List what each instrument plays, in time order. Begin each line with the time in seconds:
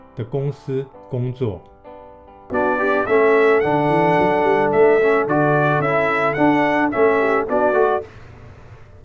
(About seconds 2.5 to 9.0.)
2.50 tuba B3, trombone D4, horn F#4, trumpet D5
2.78 horn D4, trombone G4
3.06 tuba A3, trombone C#4, horn A4, trumpet E5
3.60 tuba D3, trombone D4, trumpet F#5
3.88 tuba E3
4.19 tuba F#3
4.43 tuba G3
4.71 tuba A3, trumpet E5
5.01 trombone C#4
5.27 tuba D3, trombone F#4, trumpet D5
5.79 tuba C#4, trombone E4, trumpet E5
6.33 trombone D4, tuba D4, trumpet F#5
6.91 tuba A3, trombone C#4, trumpet E5
7.18 horn G4
7.47 tuba B3, trombone D4, horn F#4, trumpet D5
7.72 tuba A3, trombone F#4